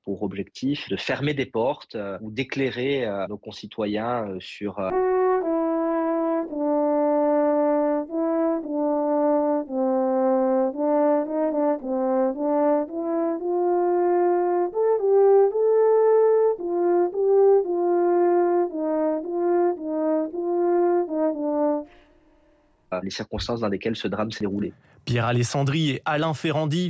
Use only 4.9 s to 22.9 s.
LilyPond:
\new Staff \with { instrumentName = "horn" } { \time 4/4 \tempo 4 = 113 fis'4 e'2 d'4~ | d'2 e'4 d'4~ | d'4 c'2 d'4 | dis'8 d'8 c'4 d'4 e'4 |
f'2~ f'8 a'8 g'4 | a'2 f'4 g'4 | f'2 dis'4 f'4 | dis'4 f'4. dis'8 d'4 | }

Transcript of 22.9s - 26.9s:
les circonstances dans lesquelles ce drame s'est déroulé. Pierre Alessandri et Alain Ferrandi,